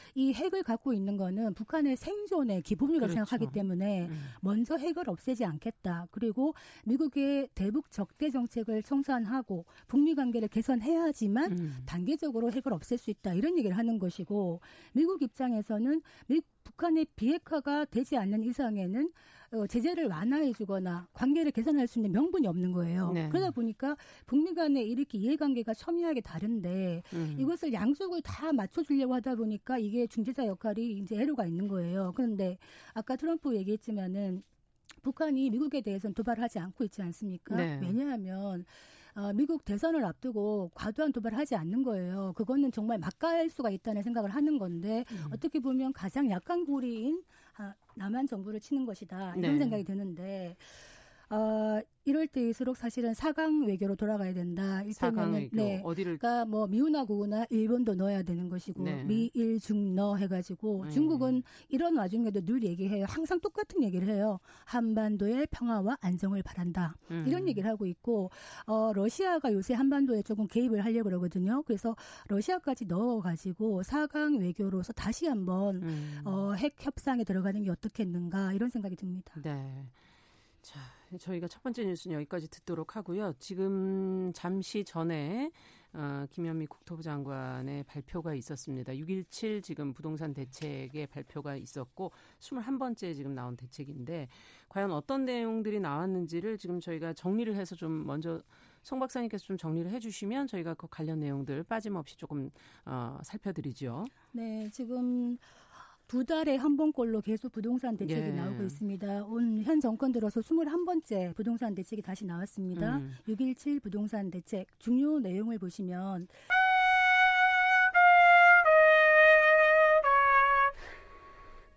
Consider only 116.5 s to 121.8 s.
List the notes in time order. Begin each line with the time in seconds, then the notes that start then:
116.50 F#5
117.93 F5
118.64 D#5
120.03 C#5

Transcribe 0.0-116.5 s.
이 핵을 갖고 있는 거는 북한의 생존의 기본이라고 그렇죠. 생각하기 때문에 음. 먼저 핵을 없애지 않겠다. 그리고 미국의 대북 적대 정책을 청산하고 북미 관계를 개선해야지만 음. 단계적으로 핵을 없앨 수 있다. 이런 얘기를 하는 것이고 미국 입장에서는 미, 북한의 비핵화가 되지 않는 이상에는 어, 제재를 완화해주거나 관계를 개선할 수 있는 명분이 없는 거예요. 네. 그러다 보니까 북미 간에 이렇게 이해관계가 첨예하게 다른데 음. 이것을 양쪽을 다 맞춰주려고 하다 보니까 이게 중재자 역할이 이제 애로가 있는 거예요. 그런데 아까 트럼프 얘기했지만은 북한이 미국에 대해서는 도발하지 않고 있지 않습니까? 네. 왜냐하면 어, 미국 대선을 앞두고 과도한 도발을 하지 않는 거예요. 그거는 정말 막갈 수가 있다는 생각을 하는 건데 음. 어떻게 보면 가장 약한 고리인 아, 남한 정부를 치는 것이다 이런 네. 생각이 드는데 어, 이럴 때일수록 사실은 사강 외교로 돌아가야 된다. 사강 외교 네. 어디를 그러니까 뭐 미우나 구나 일본도 넣어야 되는 것이고 네. 미일 중너 해가지고 음. 중국은 이런 와중에도 늘 얘기해요. 항상 똑같은 얘기를 해요. 한반도의 평화와 안정을 바란다. 음. 이런 얘기를 하고 있고 어 러시아가 요새 한반도에 조금 개입을 하려고 그러거든요. 그래서 러시아까지 넣어가지고 사강 외교로서 다시 한번 음. 어 핵 협상에 들어가는 게 어떻겠는가 이런 생각이 듭니다. 네. 자, 저희가 첫 번째 뉴스는 여기까지 듣도록 하고요. 지금 잠시 전에 어, 김현미 국토부 장관의 발표가 있었습니다. 6.17 지금 부동산 대책의 발표가 있었고 21번째 지금 나온 대책인데 과연 어떤 내용들이 나왔는지를 지금 저희가 정리를 해서 좀 먼저 송 박사님께서 좀 정리를 해주시면 저희가 그 관련 내용들 빠짐없이 조금 어, 살펴드리죠. 네, 지금 두 달에 한 번꼴로 계속 부동산 대책이 예. 나오고 있습니다. 온 현 정권 들어서 21번째 부동산 대책이 다시 나왔습니다. 음. 6.17 부동산 대책 중요 내용을 보시면